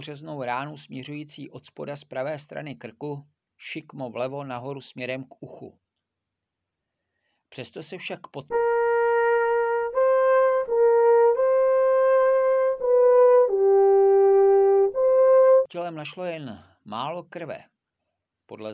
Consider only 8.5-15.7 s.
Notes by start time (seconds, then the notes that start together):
8.50 A#4
9.93 C5
10.68 A#4
11.35 C5
12.80 B4
13.48 G4
14.94 C5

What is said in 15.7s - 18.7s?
tělem našlo jen málo krve. Podle